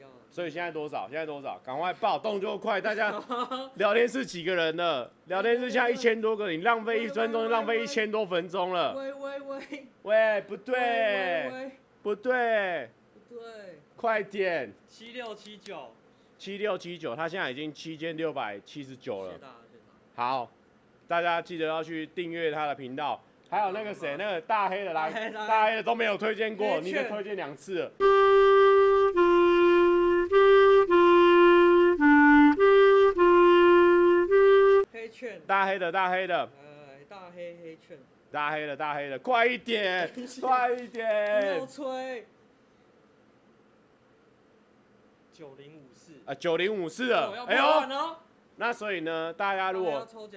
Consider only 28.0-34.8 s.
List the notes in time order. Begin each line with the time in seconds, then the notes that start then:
28.00 G4
29.13 F4
30.30 G4
30.87 F4
31.97 D4
32.56 G4
33.15 F4
34.27 G4